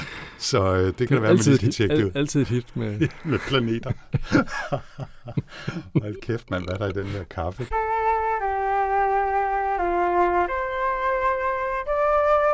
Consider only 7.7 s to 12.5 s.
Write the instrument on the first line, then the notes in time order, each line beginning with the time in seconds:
flute
7.71 A4
8.40 G4
9.78 F4
10.47 C5
11.85 D5